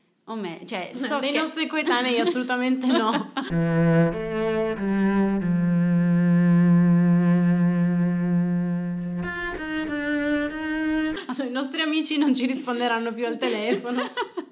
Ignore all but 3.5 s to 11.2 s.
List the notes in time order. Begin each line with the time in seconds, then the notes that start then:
3.50 E3
4.12 A3
4.76 G3
5.40 F3
9.23 F4
9.57 D#4
9.87 D4
10.50 D#4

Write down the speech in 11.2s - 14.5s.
Cioè, i nostri amici non ci risponderanno più al telefono.